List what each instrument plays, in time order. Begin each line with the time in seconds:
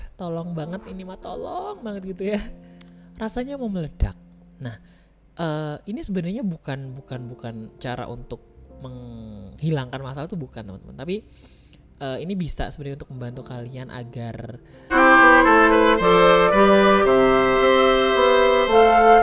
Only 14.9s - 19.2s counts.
14.90 bassoon C4, clarinet E4, oboe G4, flute C5
15.19 bassoon B3
15.44 bassoon A3, oboe A4
15.70 oboe B4
15.96 bassoon F3, clarinet A4, oboe C5, flute D5
16.50 bassoon G3, clarinet G4, oboe B4
17.04 bassoon C3, oboe C5, flute E5
17.59 bassoon C4
18.15 bassoon B3
18.66 bassoon A3, clarinet A4, flute F5